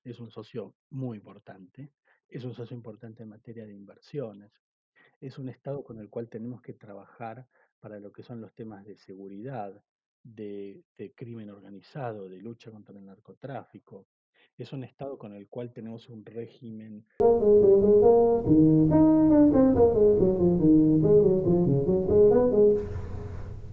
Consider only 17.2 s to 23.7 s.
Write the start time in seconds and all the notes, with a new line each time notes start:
17.20 A#3
17.40 G#3
17.62 G3
17.81 G#3
18.01 A#3
18.46 D#3
18.90 D#4
19.29 D4
19.53 C4
19.75 A#3
19.94 G#3
20.19 F#3
20.39 F3
20.59 D#3
21.03 G#3
21.22 F#3
21.46 F3
21.66 C#3
21.86 F#3
22.09 G#3
22.30 B3
22.51 G#3